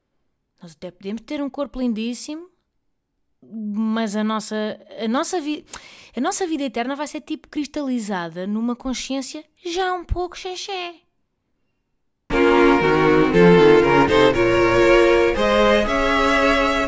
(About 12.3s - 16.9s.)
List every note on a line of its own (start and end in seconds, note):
12.30 12.81 A#3
12.30 12.81 C#4
12.30 12.82 F4
12.30 13.32 A#4
12.81 13.32 D#3
12.81 13.82 C4
12.81 13.33 F#4
13.32 13.58 F3
13.32 14.08 F4
13.32 13.82 A4
13.58 13.82 D#3
13.82 14.07 C#3
13.82 14.07 C#4
13.82 14.08 A#4
14.07 14.34 C3
14.07 14.32 D#4
14.07 14.32 A4
14.07 14.33 C5
14.32 14.82 A#2
14.32 15.34 F4
14.32 15.34 A#4
14.32 15.36 C#5
14.82 15.33 A#3
15.34 15.86 G#3
15.34 16.87 G#4
15.34 15.85 C5
15.34 15.87 D#5
15.86 16.88 C#4
15.86 16.88 C#5
15.86 16.88 E5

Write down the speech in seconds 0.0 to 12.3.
Nós até podemos ter um corpo lindíssimo, mas a nossa, a, nossa vi, a nossa vida eterna vai ser tipo cristalizada numa consciência já um pouco xexé.